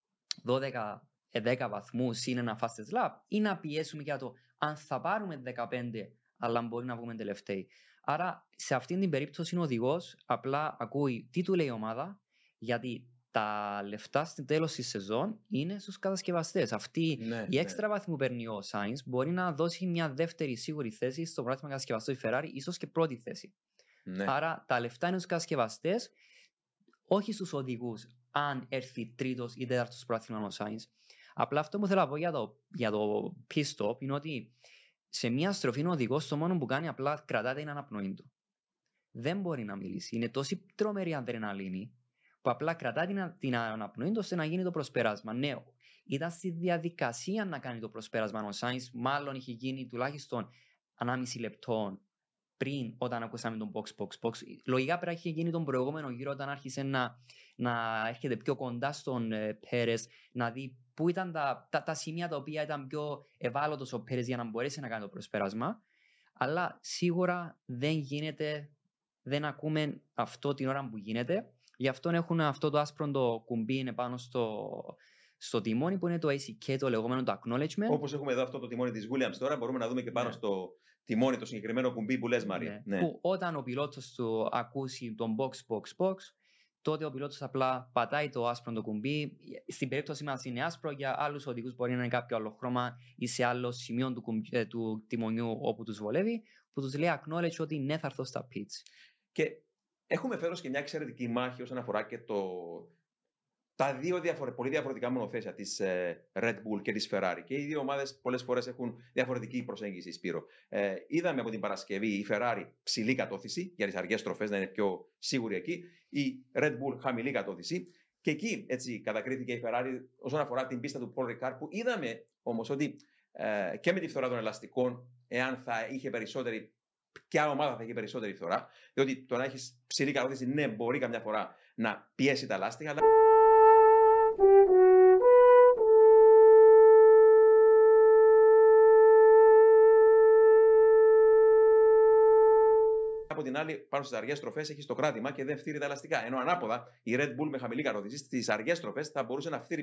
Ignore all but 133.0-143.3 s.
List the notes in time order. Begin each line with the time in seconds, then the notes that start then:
133.00 A4
134.39 G4
134.66 F#4
135.20 B4
135.77 A4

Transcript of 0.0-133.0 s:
12 10 βαθμούς είναι ένα fastest lap ή να πιέσουμε για το αν θα πάρουμε 15 αλλά μπορεί να βγούμε τελευταίοι. Άρα σε αυτήν την περίπτωση ο οδηγός απλά ακούει τι του λέει η ομάδα γιατί τα λεφτά στην τέλος της σεζόν είναι στους κατασκευαστές. Αυτή Ναι, η έξτρα βαθμού που παίρνει ο Sainz μπορεί να δώσει μια δεύτερη σίγουρη θέση στο πράγμα κατασκευαστό η Ferrari, ίσως και πρώτη θέση. ναι. Άρα τα λεφτά είναι στους κατασκευαστές, όχι στους οδηγούς, αν έρθει τρίτος ή τέταρτος πρόθυμα ο Sainz. Απλά αυτό που θέλω να πω για το, για το pit stop είναι ότι σε μια στροφή ο οδηγός το μόνο που κάνει απλά κρατάται την αναπνοή του. Δεν μπορεί να μιλήσει. Είναι τόση τρομερή αδρεναλίνη που απλά κρατά την, την αναπνοή του ώστε να γίνει το προσπέρασμα. Ναι, ήταν στη διαδικασία να κάνει το προσπέρασμα ο Σάινς, μάλλον είχε γίνει τουλάχιστον 1,5 λεπτό πριν όταν ακούσαμε τον box, box, box. Λογικά πρέπει να είχε γίνει τον προηγούμενο γύρο όταν άρχισε να, να έρχεται πιο κοντά στον ε, Πέρες, να δει πού ήταν τα, τα, τα σημεία τα οποία ήταν πιο ευάλωτος ο Πέρες για να μπορέσει να κάνει το προσπέρασμα. Αλλά σίγουρα δεν γίνεται, δεν ακούμε αυτό την ώρα που γίνεται. Γι' αυτό έχουν αυτό το άσπρο το κουμπί είναι πάνω στο, στο τιμόνι που είναι το ACK, το λεγόμενο το acknowledgement. Όπως έχουμε εδώ αυτό το τιμόνι της Williams τώρα, μπορούμε να δούμε και πάνω Ναι. στο τιμόνι το συγκεκριμένο κουμπί που λες, Μαρία. Ναι. Που όταν ο πιλότος του ακούσει τον box, box, box, τότε ο πιλότος απλά πατάει το άσπρο το κουμπί. Στην περίπτωση μας είναι άσπρο, για άλλους οδηγούς μπορεί να είναι κάποιο άλλο χρώμα ή σε άλλο σημείο του, κουμπι- ε, του τιμονιού όπου τους βολεύει, που τους λέει acknowledge ότι ναι θα έρθω στα pits. Και έχουμε φέρος και μια εξαιρετική μάχη όσον αφορά και το... τα δύο διαφορε... πολύ διαφορετικά μονοθέσια της Red Bull και της Ferrari. Και οι δύο ομάδες πολλές φορές έχουν διαφορετική προσέγγιση, Σπύρο. Ε, είδαμε από την Παρασκευή η Ferrari ψηλή κατώθηση για τις αργές στροφές να είναι πιο σίγουρη εκεί. Η Red Bull χαμηλή κατώθηση. Και εκεί έτσι κατακρίθηκε η Ferrari όσον αφορά την πίστα του Paul Ricard που είδαμε όμως ότι ε, και με τη φθορά των ελαστικών, εάν θα είχε περισσότερη ποια ομάδα θα έχει περισσότερη φθορά. Διότι το να έχεις ψηλή κατώθηση, ναι, μπορεί καμιά φορά να πιέσει τα λάστιχα, αλλά